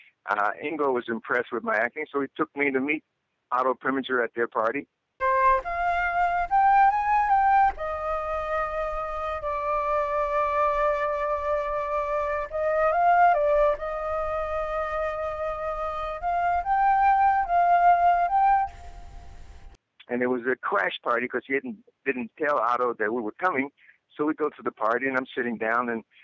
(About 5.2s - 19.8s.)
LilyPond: \new Staff \with { instrumentName = "flute" } { \time 4/4 \tempo 4 = 142 c''4 f''2 g''4 | gis''4 g''4 dis''2~ | dis''2 d''2~ | d''1~ |
d''4~ d''16 dis''4 f''4 d''8.~ | d''16 dis''2.~ dis''8.~ | dis''2 f''4 g''4~ | g''4 f''2 g''4 | }